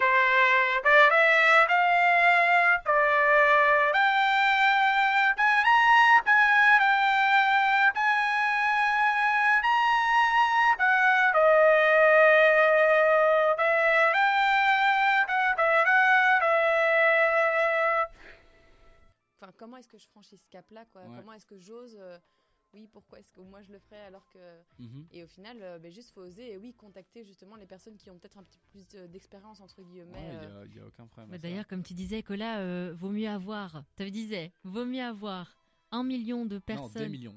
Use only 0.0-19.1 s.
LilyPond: \new Staff \with { instrumentName = "trumpet" } { \time 4/4 \tempo 4 = 106 c''4. d''8 e''4 f''4~ | f''4 d''2 g''4~ | g''4. gis''8 ais''4 gis''4 | g''2 gis''2~ |
gis''4 ais''2 fis''4 | dis''1 | e''4 g''2 fis''8 e''8 | fis''4 e''2. | }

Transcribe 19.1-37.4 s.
Enfin, comment est-ce que je franchis ce cap-là, quoi Ouais. Comment est-ce que j'ose euh, Oui, pourquoi est-ce que moi je le ferais alors que. Mhm. Et au final, euh, ben, juste faut oser et oui, contacter justement les personnes qui ont peut-être un petit peu plus euh, d'expérience, entre guillemets. Ouais, il euh, n'y a, y a aucun problème. Bah. D'ailleurs, comme tu disais, Cola, euh, vaut mieux avoir, tu disais, vaut mieux avoir un million de non, personnes, des millions.